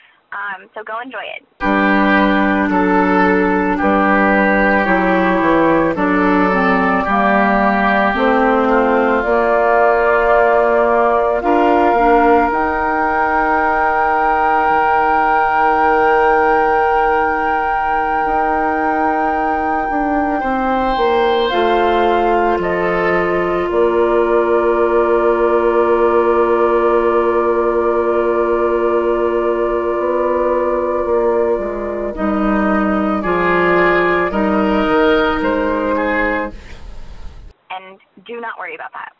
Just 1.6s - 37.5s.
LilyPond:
<<
  \new Staff \with { instrumentName = "flute" } { \time 4/4 \tempo 4 = 55 b'4 a'4 b'4 cis''4 | d''2 c''4 d''4~ | d''4 f''4 g''2~ | g''1~ |
g''2~ g''16 f''4 dis''8.~ | dis''16 d''2.~ d''8.~ | d''1 | dis''4 d''4 dis''4 c''4 | }
  \new Staff \with { instrumentName = "oboe" } { \time 4/4 g'4 a'4 g'2 | a'4 g'4. f'4.~ | f'4 ais'2.~ | ais'1~ |
ais'4~ ais'16 c''2 a'8.~ | a'16 ais'2.~ ais'8.~ | ais'1~ | ais'4 gis'4 ais'4. gis'8 | }
  \new Staff \with { instrumentName = "clarinet" } { \time 4/4 d'2. e'4 | d'8 c'8 ais4 c'4 ais4~ | ais4 f'8 d'8 dis'2~ | dis'1~ |
dis'2~ dis'16 f'4.~ f'16~ | f'1~ | f'1 | dis'4 f'4 dis'2 | }
  \new Staff \with { instrumentName = "bassoon" } { \time 4/4 g4 fis4 g4 fis8 e8 | fis4 g4 a4 ais4~ | ais4 d'8 ais8 dis'2 | dis2.~ dis16 dis'8.~ |
dis'8. d'8 c'8 ais8 a4 f8.~ | f16 ais2.~ ais8.~ | ais2 b4 ais8 gis8 | g4 f4 g8 dis8 gis4 | }
>>